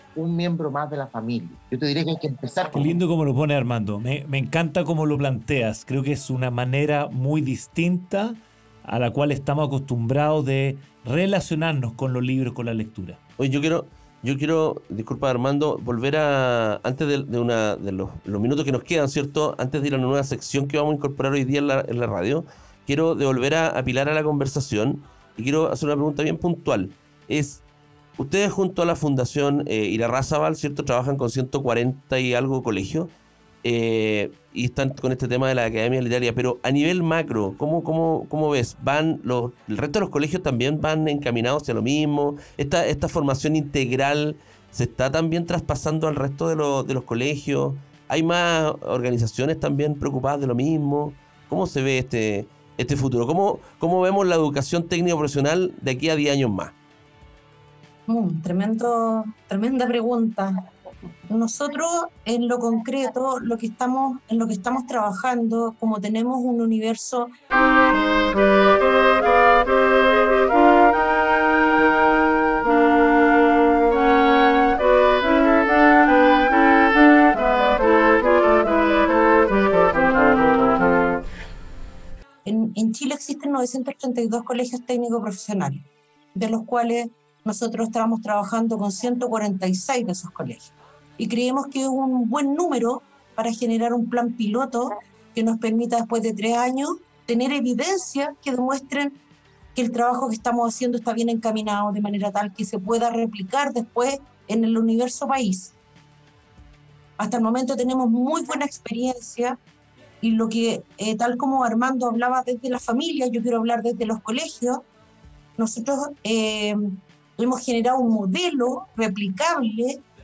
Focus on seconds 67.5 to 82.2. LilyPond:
<<
  \new Staff \with { instrumentName = "flute" } { \time 4/4 \tempo 4 = 140 c''2 d''4 dis''4 | f''4 dis''2 f''4 | g''1 | f''2. fis''4~ |
fis''4 d''4 e''4 fis''4 | g''2 fis''4 e''8 d''8 | c''4 d''4 e''8 d''8 c''4 | d''4 c''4 ais'4 a'4 | }
  \new Staff \with { instrumentName = "oboe" } { \time 4/4 g'4 c''4 b'4 c''4 | d''4 c''2 ais'4~ | ais'1~ | ais'2. cis''4~ |
cis''4 b'4. a'4. | b'4 a'2 b'4 | a'4 gis'8 a'8 b'4 a'4 | b'8 a'8 g'8 f'8 g'8 e'8 f'4 | }
  \new Staff \with { instrumentName = "clarinet" } { \time 4/4 dis'2 g'2 | gis'4 g'4 gis'8 g'8 f'4 | dis'1 | d'2. cis'4~ |
cis'4 fis'4 e'4 d'4~ | d'4 e'4 d'4 b4 | e'4 f'4 e'2 | g'4 c'2. | }
  \new Staff \with { instrumentName = "bassoon" } { \time 4/4 c'4 gis4 g4 c'4 | b4 c'2 d'4 | dis'2 dis2 | ais1~ |
ais4 b4 cis'4 d'4 | b4 cis'4 d'4 gis4 | a4 b8 a8 gis4 a4 | g8 f8 e8 d8 e8 c8 f4 | }
>>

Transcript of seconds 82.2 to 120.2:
en, Chile existen 932 colegios técnicos profesionales, de los cuales nosotros estábamos trabajando con 146 de esos colegios. Y creemos que es un buen número para generar un plan piloto que nos permita después de tres años tener evidencia que demuestren que el trabajo que estamos haciendo está bien encaminado de manera tal que se pueda replicar después en el universo país. Hasta el momento tenemos muy buena experiencia y lo que, eh, tal como Armando hablaba desde la familia, yo quiero hablar desde los colegios, nosotros eh, hemos generado un modelo replicable